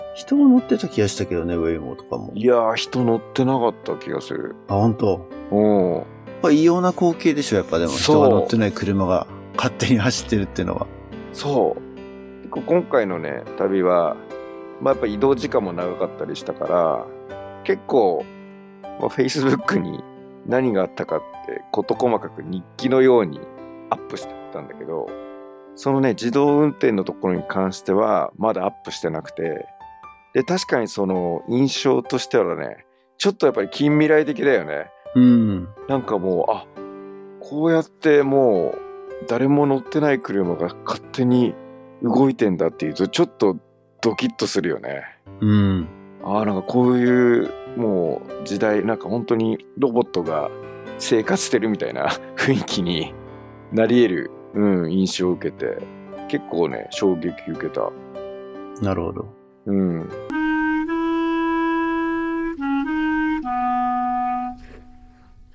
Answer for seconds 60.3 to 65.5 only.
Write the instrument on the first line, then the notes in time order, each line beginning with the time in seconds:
clarinet
60.30 D#4
60.85 E4
62.57 C#4
62.83 D#4
63.42 B3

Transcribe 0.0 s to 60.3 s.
人が乗ってた気がしたけどね、ウェイモとかも。いやー、人乗ってなかった気がする。あ、本当。うん。まあ、異様な光景でしょ、やっぱでも。そう人が乗ってない車が勝手に走ってるっていうのは。そう。結構今回のね、旅は、まあやっぱ移動時間も長かったりしたから、結構、まあ、Facebook に 何があったかって事細かく日記のようにアップしてたんだけど、そのね、自動運転のところに関してはまだアップしてなくて、で、確かにその印象としてはね、ちょっとやっぱり近未来的だよね。うん。なんかもう、あ、こうやってもう、誰も乗ってない車が勝手に動いてんだっていうと、ちょっとドキッとするよね。うん。ああ、なんかこういう、もう時代、なんか本当にロボットが生活してるみたいな 雰囲気になり得る、うん、印象を受けて、結構ね、衝撃受けた。なるほど。うん。